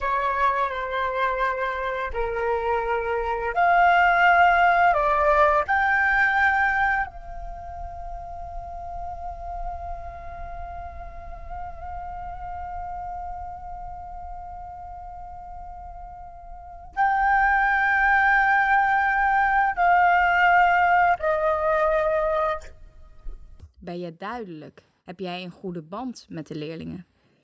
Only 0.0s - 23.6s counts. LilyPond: \new Staff \with { instrumentName = "flute" } { \time 4/4 \tempo 4 = 85 cis''4 c''2 ais'4~ | ais'4 f''2 d''4 | g''2 f''2~ | f''1~ |
f''1~ | f''1 | g''1 | f''2 dis''2 | }